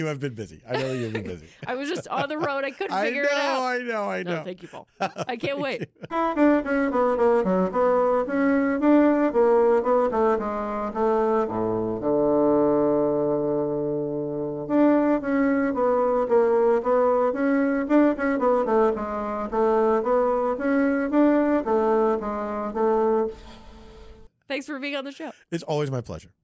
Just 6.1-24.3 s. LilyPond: \new Staff \with { instrumentName = "bassoon" } { \time 4/4 \tempo 4 = 112 e'8 d'8 cis'8 b8 ais8 fis8 b4 | cis'4 d'4 ais4 b8 a8 | gis4 a4 a,4 d4~ | d1 |
d'4 cis'4 b4 ais4 | b4 cis'4 d'8 cis'8 b8 a8 | gis4 a4 b4 cis'4 | d'4 a4 gis4 a4 | }